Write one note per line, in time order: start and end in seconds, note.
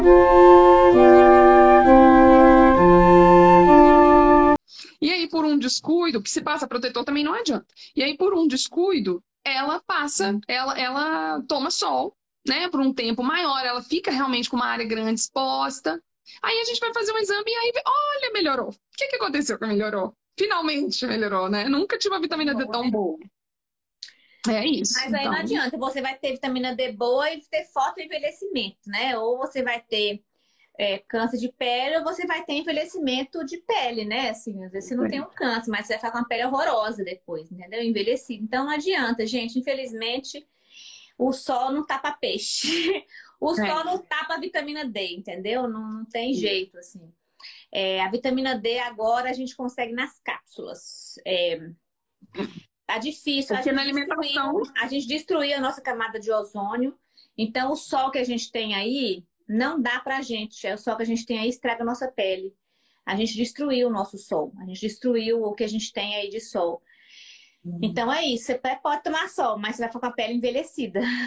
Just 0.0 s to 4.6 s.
0.00 0.91 F4
0.00 1.84 F4
0.00 0.92 C5
0.00 0.94 A5
0.92 1.84 B3
0.92 1.83 D5
0.92 2.76 G5
1.84 2.75 C4
1.84 2.75 E4
1.84 3.65 C5
2.75 3.66 F3
2.75 4.56 F4
2.75 4.56 A5
3.65 4.56 D4
3.65 4.56 D5